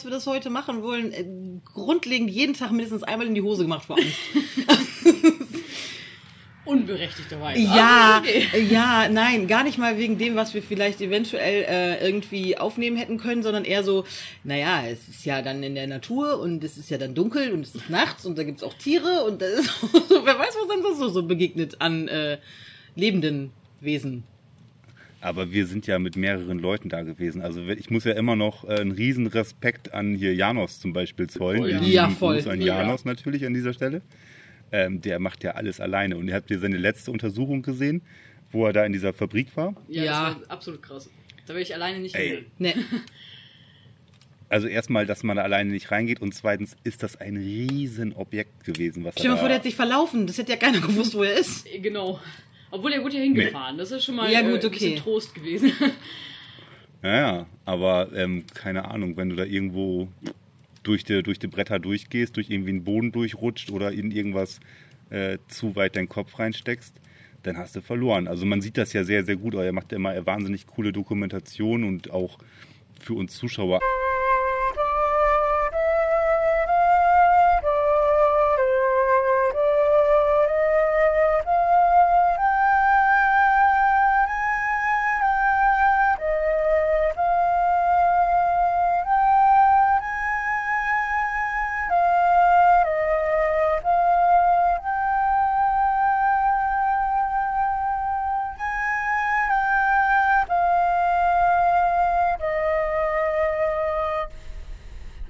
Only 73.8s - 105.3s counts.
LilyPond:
\new Staff \with { instrumentName = "flute" } { \time 4/4 \tempo 4 = 63 c''4 d''4 e''4 f''4 | d''4 c''4 d''4 dis''4 | f''4 g''2 gis''4 | g''4 dis''4 f''2 |
g''4 gis''2 f''4 | dis''4 f''4 g''2~ | g''2 gis''4 g''4 | f''2 dis''2 | }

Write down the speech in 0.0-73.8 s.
wir das heute machen wollen, äh, grundlegend jeden Tag mindestens einmal in die Hose gemacht vor Angst. Unberechtigterweise. Ja, okay. ja, nein, gar nicht mal wegen dem, was wir vielleicht eventuell äh, irgendwie aufnehmen hätten können, sondern eher so, naja, es ist ja dann in der Natur und es ist ja dann dunkel und es ist nachts und da gibt's auch Tiere und das ist so, wer weiß, was dann so, so begegnet an äh, lebenden Wesen. Aber wir sind ja mit mehreren Leuten da gewesen. Also ich muss ja immer noch äh, einen riesen Respekt an hier Janos zum Beispiel zollen. Oh ja. Ja, voll. Gruß an Ja. Janos natürlich an dieser Stelle. Ähm, der macht ja alles alleine. Und ihr habt ja seine letzte Untersuchung gesehen, wo er da in dieser Fabrik war. Ja, Ja. das war absolut krass. Da wäre ich alleine nicht Ey. hin. Ne, Also erstmal, dass man da alleine nicht reingeht und zweitens ist das ein riesen Objekt gewesen, was stell dir mal vor, der hat sich verlaufen, das hätte ja keiner gewusst, wo er ist. Äh, Genau. Obwohl er wurde ja hingefahren. Das ist schon mal Ja, gut, äh, ein bisschen okay. Trost gewesen. Ja, ja, aber ähm, keine Ahnung, wenn du da irgendwo durch die, durch die Bretter durchgehst, durch irgendwie einen Boden durchrutscht oder in irgendwas äh, zu weit deinen Kopf reinsteckst, dann hast du verloren. Also man sieht das ja sehr, sehr gut. Er macht immer wahnsinnig coole Dokumentation und auch für uns Zuschauer